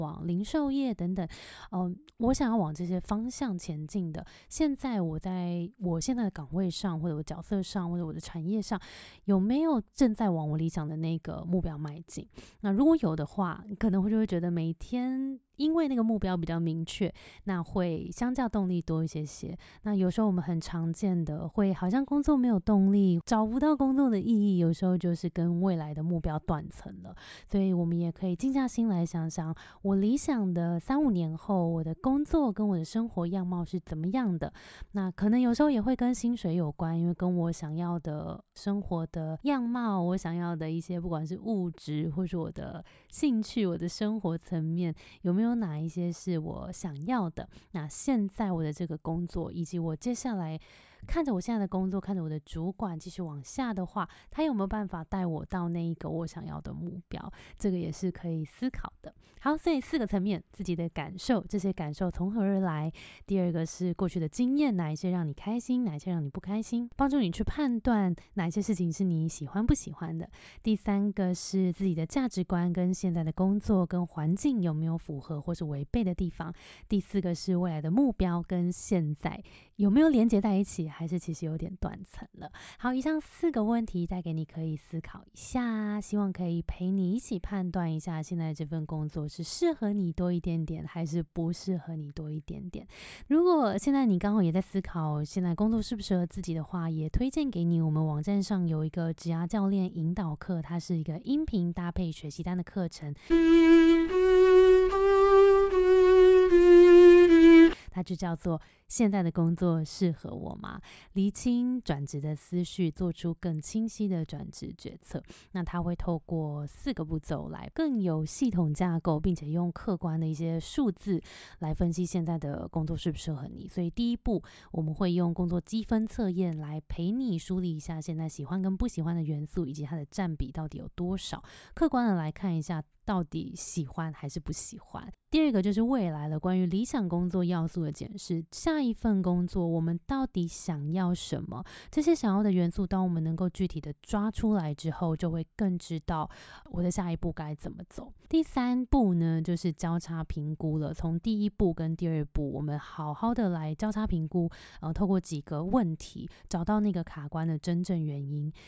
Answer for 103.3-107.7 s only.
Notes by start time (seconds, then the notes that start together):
103.30 E4
104.09 F#4
104.90 G4
105.70 F#4
106.49 F4
107.28 E4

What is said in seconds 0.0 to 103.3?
往零售业等等，嗯，我想要往这些方向前进的。现在我在我现在的岗位上，或者我角色上，或者我的产业上，有没有正在往我理想的那个目标迈进？那如果有的话，你可能会就会觉得每天。因为那个目标比较明确，那会相较动力多一些些。那有时候我们很常见的会好像工作没有动力，找不到工作的意义，有时候就是跟未来的目标断层了。所以我们也可以静下心来想想，我理想的三五年后，我的工作跟我的生活样貌是怎么样的？那可能有时候也会跟薪水有关，因为跟我想要的生活的样貌，我想要的一些不管是物质或是我的兴趣，我的生活层面有没有？有哪一些是我想要的？那现在我的这个工作，以及我接下来看着我现在的工作，看着我的主管继续往下的话，他有没有办法带我到那一个我想要的目标？这个也是可以思考的。好，所以四个层面，自己的感受，这些感受从何而来？第二个是过去的经验，哪一些让你开心，哪一些让你不开心，帮助你去判断哪一些事情是你喜欢不喜欢的。第三个是自己的价值观跟现在的工作跟环境有没有符合。或是违背的地方。第四个是未来的目标跟现在有没有连接在一起，还是其实有点断层了。好，以上四个问题带给你，可以思考一下，希望可以陪你一起判断一下，现在这份工作是适合你多一点点，还是不适合你多一点点。如果现在你刚好也在思考现在工作适不适合自己的话，也推荐给你，我们网站上有一个职涯教练引导课，它是一个音频搭配学习单的课程，